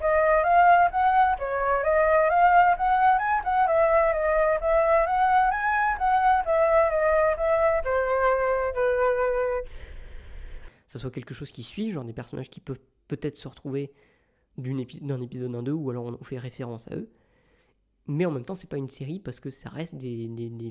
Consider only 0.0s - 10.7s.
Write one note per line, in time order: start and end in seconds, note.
0.00 0.43 D#5
0.43 0.89 F5
0.90 1.37 F#5
1.38 1.83 C#5
1.83 2.29 D#5
2.29 2.75 F5
2.77 3.18 F#5
3.18 3.41 G#5
3.44 3.67 F#5
3.67 4.13 E5
4.13 4.59 D#5
4.60 5.06 E5
5.06 5.50 F#5
5.50 5.97 G#5
5.97 6.44 F#5
6.45 6.90 E5
6.90 7.36 D#5
7.36 7.83 E5
7.84 8.73 C5
8.73 9.66 B4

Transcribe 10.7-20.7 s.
Ça soit quelque chose qui suit, genre des personnages qui peuvent peut-être se retrouver d'un épisode d'un d'eux, ou alors on fait référence à eux. Mais en même temps, c'est pas une série parce que ça reste des, des- des